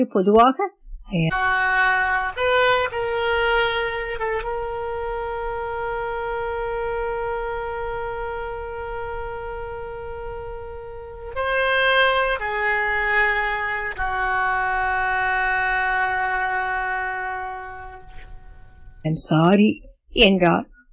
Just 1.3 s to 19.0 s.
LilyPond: \new Staff \with { instrumentName = "oboe" } { \time 4/4 \tempo 4 = 115 fis'2 b'4 ais'4~ | ais'4. a'8 ais'2~ | ais'1~ | ais'1~ |
ais'2.~ ais'16 c''8.~ | c''4~ c''16 gis'2~ gis'8.~ | gis'16 fis'2.~ fis'8.~ | fis'1 | }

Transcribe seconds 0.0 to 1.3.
பொதுவாக ஐ